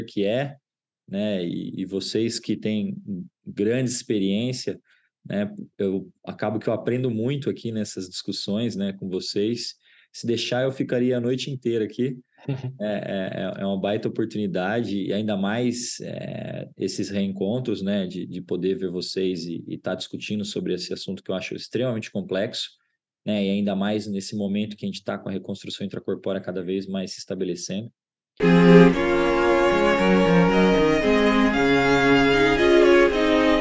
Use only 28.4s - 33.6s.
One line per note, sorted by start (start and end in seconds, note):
28.40 28.91 F3
28.40 28.92 C4
28.40 28.92 G#4
28.40 28.67 G#4
28.67 28.93 G4
28.91 29.69 A#3
28.91 31.01 C#4
28.91 29.98 F4
28.91 30.50 C#5
29.72 29.98 G#3
29.98 30.24 F#3
29.98 31.01 A#4
30.25 30.48 F3
30.48 30.74 F#3
30.48 31.53 D#5
30.77 31.03 D#3
31.01 31.56 G#3
31.01 31.51 C4
31.01 33.61 G#4
31.51 32.59 C#3
31.51 32.30 C#4
31.51 32.57 F5
32.33 32.57 D#4
32.57 33.10 C#4
32.57 33.09 F4
32.57 32.82 D#5
32.82 33.09 C#5
33.10 33.61 C4
33.10 33.61 D#4
33.10 33.61 D#5